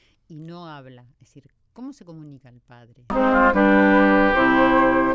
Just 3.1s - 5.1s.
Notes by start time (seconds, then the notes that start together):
3.10 G#3 C4 D#4 C5
3.32 F4
3.53 G3 D4 G4 B4
4.34 C3 E4 C5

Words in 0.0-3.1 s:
y no habla, es decir, ¿cómo se comunica el padre?